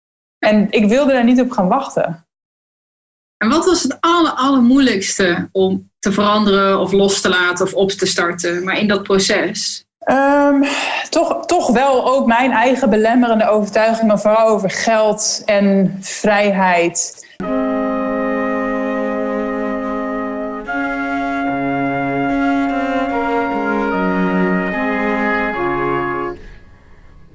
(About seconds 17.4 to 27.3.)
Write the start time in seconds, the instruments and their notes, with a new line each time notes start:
17.40 saxophone C4, oboe G#4, trumpet D#5
17.46 cello G#3
20.65 cello C#4, saxophone C#4, trumpet F5
21.48 cello C#3
22.29 cello C#4
22.70 cello C4
23.10 cello A#3, oboe A#4
23.53 cello G#3
23.90 cello F#3, trumpet D#5
24.71 cello G#3, saxophone C4, oboe G#4
25.53 cello C#3, saxophone F4, trumpet C#5